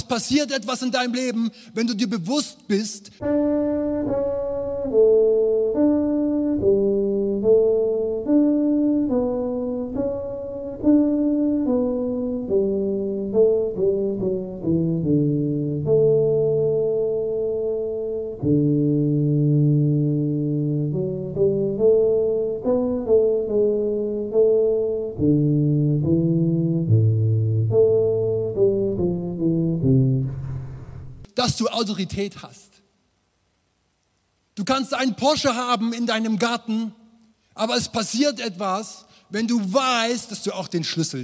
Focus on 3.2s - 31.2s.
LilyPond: \new Staff \with { instrumentName = "tuba" } { \time 4/4 \tempo 4 = 71 d'4 cis'4 a4 d'4 | g4 a4 d'4 b4 | cis'4 d'4 b4 g4 | a8 g8 fis8 e8 d4 a4~ |
a2 d2~ | d4 fis8 g8 a4 b8 a8 | gis4 a4 d4 e4 | a,4 a4 g8 f8 e8 c8 | }